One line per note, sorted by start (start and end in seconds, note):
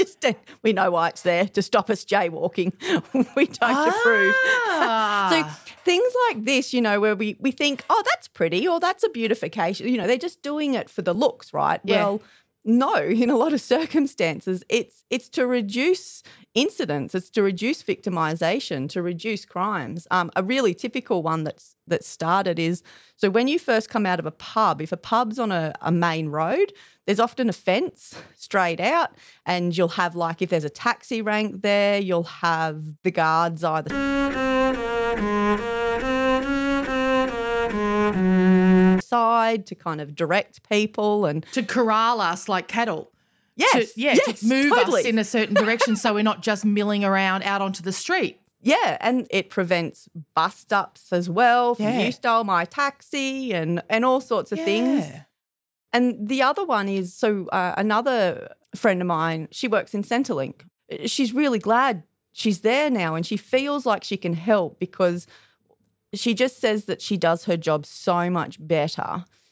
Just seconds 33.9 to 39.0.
33.90 34.32 C#4
34.33 34.74 C4
34.74 35.16 A#3
35.19 35.58 G#3
35.58 36.00 A#3
36.01 36.42 C4
36.42 36.85 C#4
36.86 37.28 C4
37.28 37.70 A#3
37.71 38.13 G#3
38.13 38.98 F#3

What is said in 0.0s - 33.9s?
we just we know why it's there to stop us jaywalking. we don't ah. approve. so things like this, you know, where we we think, oh, that's pretty or that's a beautification. You know, they're just doing it for the looks, right? Yeah. Well, no, in a lot of circumstances, it's it's to reduce incidents, it's to reduce victimization, to reduce crimes. Um, a really typical one that's that started is so when you first come out of a pub, if a pub's on a, a main road, there's often a fence straight out, and you'll have like if there's a taxi rank there, you'll have the guards either